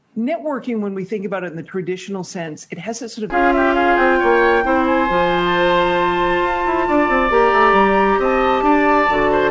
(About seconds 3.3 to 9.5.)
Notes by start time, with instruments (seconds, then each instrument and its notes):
3.30 bassoon C#4, clarinet F4, oboe G#4, flute F5
3.53 oboe G4, flute E5
3.74 oboe G#4, flute F5
3.96 bassoon C4, flute G5
4.19 bassoon A#3, oboe C#5
4.63 bassoon C4, clarinet E4, oboe C5
4.86 flute G#5
5.08 bassoon F3, clarinet F4
5.44 flute A5
6.41 bassoon F4
6.66 bassoon E4
6.87 bassoon D4, oboe D5
7.08 bassoon C4
7.30 bassoon A#3, clarinet G4, flute A#5
7.52 bassoon A3
7.72 bassoon G3
8.19 bassoon C4, oboe D#5, flute A5
8.62 bassoon D4, oboe D5
9.09 bassoon D3, clarinet F#4
9.31 oboe C5